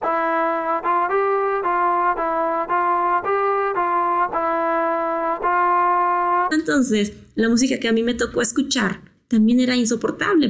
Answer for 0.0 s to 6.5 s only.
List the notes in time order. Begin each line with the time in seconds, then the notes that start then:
0.02 E4
0.83 F4
1.09 G4
1.63 F4
2.16 E4
2.69 F4
3.24 G4
3.75 F4
4.33 E4
5.43 F4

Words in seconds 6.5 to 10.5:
entonces, la música que a mí me tocó escuchar también era insoportable